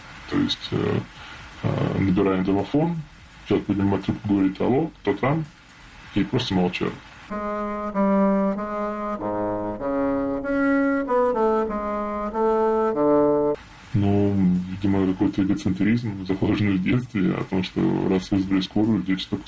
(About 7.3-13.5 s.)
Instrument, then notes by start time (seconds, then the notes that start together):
bassoon
7.30 G#3
7.93 G3
8.56 G#3
9.18 G#2
9.78 C#3
10.42 C#4
11.07 B3
11.33 A3
11.69 G#3
12.32 A3
12.93 D3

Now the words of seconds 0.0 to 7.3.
То есть э, э, набираем домофон, человек поднимает трубку, говорит «Алло, кто там?» и просто молчат.